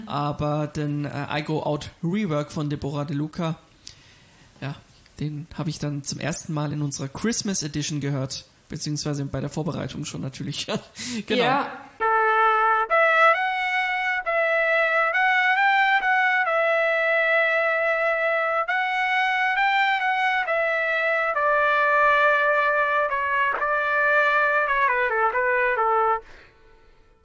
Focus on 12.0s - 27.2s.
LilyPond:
\new Staff \with { instrumentName = "trumpet" } { \time 4/4 \tempo 4 = 135 a'2 e''4 fis''4~ | fis''4 e''2 fis''4 | g''4 fis''4 e''2~ | e''2. fis''4~ |
fis''4 g''4 fis''4 e''4~ | e''4 d''2.~ | d''4 cis''4 d''2~ | d''8 cis''8 b'8 a'8 b'4 a'4 | }